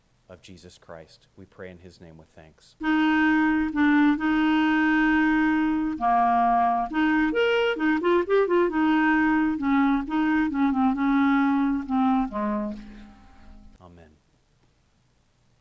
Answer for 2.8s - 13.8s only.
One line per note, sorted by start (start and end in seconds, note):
2.80 3.70 D#4
3.73 4.17 D4
4.17 5.97 D#4
5.98 6.88 A#3
6.90 7.32 D#4
7.32 7.76 A#4
7.76 7.99 D#4
8.01 8.23 F4
8.27 8.47 G4
8.47 8.69 F4
8.69 9.57 D#4
9.57 10.02 C#4
10.07 10.50 D#4
10.50 10.71 C#4
10.71 10.93 C4
10.93 11.84 C#4
11.86 12.28 C4
12.28 12.73 G#3